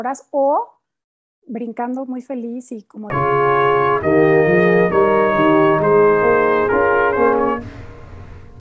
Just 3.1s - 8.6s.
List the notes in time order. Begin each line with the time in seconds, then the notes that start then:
3.10 C#3 F4 G#4 C#5
4.02 D#3 A#3 G4 D#5
4.45 F3 G#4
4.89 G3 D#4 A#4 C#5
5.34 D#3 G4
5.79 G#3 G#4 C5
6.22 A#3
6.68 C#4 F4 A#4
7.12 A#3 C#4 C5
7.38 C#5